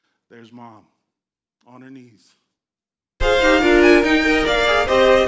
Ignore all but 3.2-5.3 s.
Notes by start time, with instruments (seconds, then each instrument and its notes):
3.20 cello F4, viola G#4, violin C5 F5
3.41 cello D#4, viola G4
3.60 cello D4, viola F4, violin A#4
3.82 violin G#5
4.03 cello D#4, viola D#4, violin G5
4.24 viola A#4, violin D#5
4.45 cello A#3, violin D5 F5
4.66 viola G#4
4.85 cello C4, viola G4, violin C5 D#5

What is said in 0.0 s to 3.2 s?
there's mom on her knees,